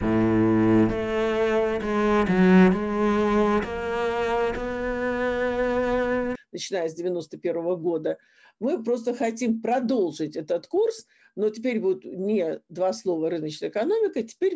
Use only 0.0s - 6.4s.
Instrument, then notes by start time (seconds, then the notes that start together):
cello
0.01 A2
0.89 A3
1.81 G#3
2.27 F#3
2.71 G#3
3.63 A#3
4.55 B3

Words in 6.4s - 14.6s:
начиная с 91 года, мы просто хотим продолжить этот курс, но теперь будут не два слова рыночная экономика, теперь